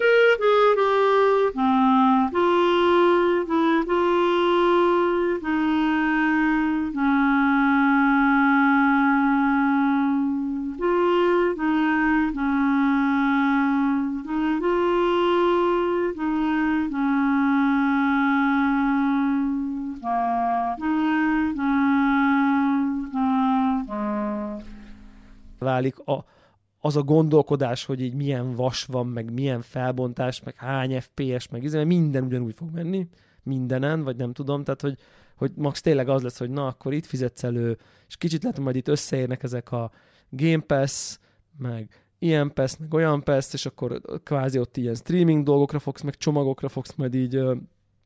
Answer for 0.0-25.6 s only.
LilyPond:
\new Staff \with { instrumentName = "clarinet" } { \time 4/4 \tempo 4 = 78 ais'8 gis'8 g'4 c'4 f'4~ | f'8 e'8 f'2 dis'4~ | dis'4 cis'2.~ | cis'2 f'4 dis'4 |
cis'2~ cis'8 dis'8 f'4~ | f'4 dis'4 cis'2~ | cis'2 ais4 dis'4 | cis'2 c'4 gis4 | }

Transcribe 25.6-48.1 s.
válik a, az a gondolkodás, hogy így milyen vas van, meg milyen felbontás, meg hány FPS, meg izé, mert minden ugyanúgy fog menni, mindenen, vagy nem tudom, tehát hogy, hogy max tényleg az lesz, hogy na, akkor itt fizetsz elő, és kicsit lehet, hogy majd itt összeérnek ezek a Game Pass, meg ilyen pass, meg olyan pass, és akkor kvázi ott ilyen streaming dolgokra fogsz, meg csomagokra fogsz majd így